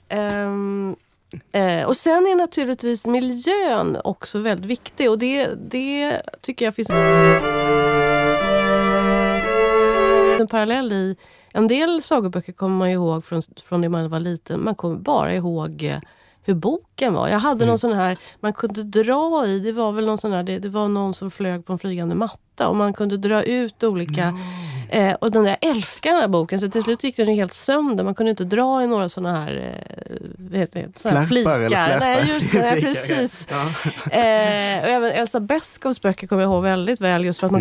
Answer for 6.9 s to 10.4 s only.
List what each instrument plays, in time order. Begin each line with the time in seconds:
6.90 cello E3, viola G4, violin C#5 E5
7.39 cello D3, viola A4, violin D5 F5
8.39 cello G3, viola A#4, violin E5
9.42 cello A3, viola A4, violin C#5
9.92 viola G4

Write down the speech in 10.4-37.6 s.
en parallell i. En del sagoböcker kommer man ihåg från, från det man var liten. Man kommer bara ihåg eh, hur boken var. Jag hade mm. någon sån här, man kunde dra i, det var väl någon sån här, det, det var någon som flög på en flygande matta och man kunde dra ut olika mm. Eh, och den där, jag älskar den här boken så till slut gick den helt sönder. Man kunde inte dra i några såna här, eh, vet, vet, såna här flikar. Eller Nej, just det, precis. Ja. eh, och även Elsa Beskows böcker kommer jag ihåg väldigt väl just för att man